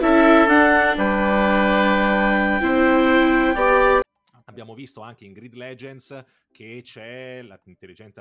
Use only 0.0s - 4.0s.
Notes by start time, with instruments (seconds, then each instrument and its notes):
0.00 bassoon C#4, viola E4, oboe A4, clarinet E5
0.47 bassoon D4, viola D4, clarinet F#5
0.97 bassoon G3, oboe B4, clarinet G5
2.60 bassoon C4, viola E4, oboe C5
3.54 bassoon B3, viola G4, oboe D5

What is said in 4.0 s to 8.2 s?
Okay. Abbiamo visto anche in Grid Legends che c'è l'intelligenza